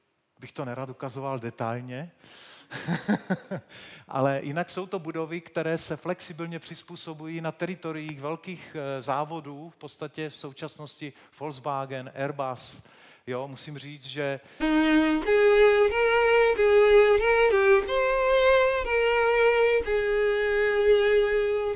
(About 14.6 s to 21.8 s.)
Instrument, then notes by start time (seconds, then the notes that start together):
violin
14.60 D#4
15.25 G#4
15.90 A#4
16.56 G#4
17.20 A#4
17.50 G4
17.87 C5
18.84 A#4
19.85 G#4